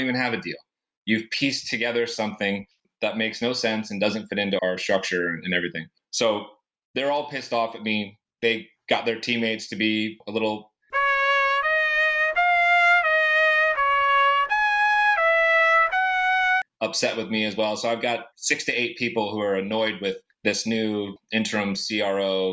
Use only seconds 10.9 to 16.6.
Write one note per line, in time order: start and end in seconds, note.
10.92 11.62 C#5
11.62 12.33 D#5
12.35 13.03 F5
13.03 13.74 D#5
13.75 14.47 C#5
14.49 15.17 G#5
15.17 15.88 E5
15.91 16.62 F#5